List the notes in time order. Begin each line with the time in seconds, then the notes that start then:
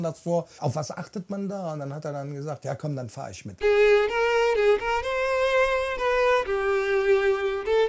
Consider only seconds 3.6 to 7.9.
3.61 G#4
4.08 A#4
4.55 G#4
4.79 A#4
5.02 C5
5.97 B4
6.45 G4
7.65 A4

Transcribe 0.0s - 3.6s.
das vor. Auf was achtet man da? Und dann hat er dann gesagt, ja komm, dann fahre ich mit.